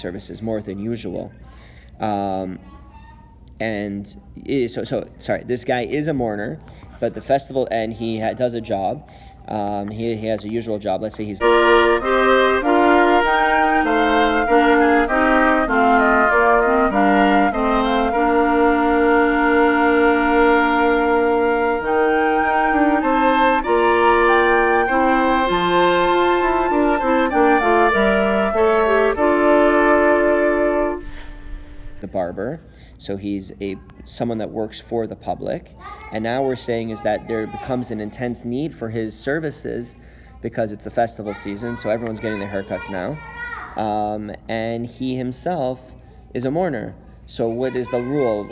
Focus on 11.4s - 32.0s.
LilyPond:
<<
  \new Staff \with { instrumentName = "flute" } { \time 4/4 \tempo 4 = 98 d''4 dis''4 f''4 g''4 | f''2 dis''4 f''8 dis''8 | d''8 dis''8 f''4 dis''8 f''4.~ | f''1~ |
f''4 g''2 a''4 | ais''4 g''2 a''4~ | a''2 g''8 f''8 e''4~ | e''4 d''2. | }
  \new Staff \with { instrumentName = "oboe" } { \time 4/4 ais'4 c''4 ais'2 | c''4 ais'8 gis'8 g'4 f'4~ | f'4 ais'4 c''4 ais'4~ | ais'1~ |
ais'2. c''4 | d''2 c''2~ | c''4 ais'8 c''8 d''2 | cis''4 a'2. | }
  \new Staff \with { instrumentName = "clarinet" } { \time 4/4 f'4 g'4 f'4 dis'4~ | dis'4 d'4 dis'4 c'4 | ais8 c'8 d'4 c'4 d'4~ | d'1~ |
d'4 dis'2. | f'2 e'4 f'4~ | f'4. e'8 d'8 f'8 ais'4 | a'8 g'8 f'2. | }
  \new Staff \with { instrumentName = "bassoon" } { \time 4/4 ais4 c'4 d'4 dis'4 | a4 ais4 c'4 a4 | ais4 g4 a4 ais4~ | ais1~ |
ais4 dis4 dis'8 d'8 c'4 | ais2 c'4 f4 | f'8 e'8 d'8 c'8 ais8 a8 g4 | a4 d'2. | }
>>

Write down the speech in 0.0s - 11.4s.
services, more than usual. Um, and so, so sorry, this guy is a mourner, but the festival and he ha- does a job. Um, he, he has a usual job. Let's say he's